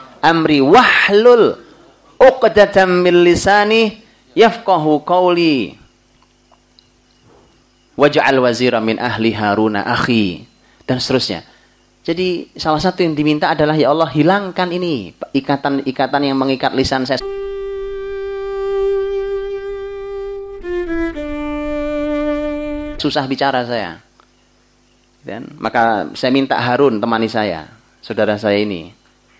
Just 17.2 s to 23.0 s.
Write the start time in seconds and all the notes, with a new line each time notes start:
17.20 G4
20.62 F4
20.87 E4
21.14 D4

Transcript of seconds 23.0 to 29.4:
susah bicara saya. Dan maka saya minta Harun temani saya, saudara saya ini.